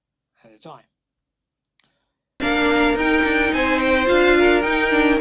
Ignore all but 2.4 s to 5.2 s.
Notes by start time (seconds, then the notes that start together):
2.40 A#3 D4 A#4 F5
2.94 D#4 G5
3.23 D4
3.52 C4 C5 G#5
3.79 G5
4.05 D4 F4 F5
4.38 A#4
4.61 D#4 G5
4.90 D4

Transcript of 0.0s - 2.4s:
at the time.